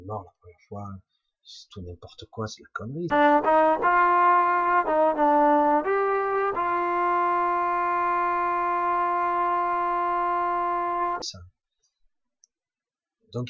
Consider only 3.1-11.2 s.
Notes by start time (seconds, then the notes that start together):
3.10 D4
3.44 D#4
3.82 F4
4.86 D#4
5.15 D4
5.84 G4
6.55 F4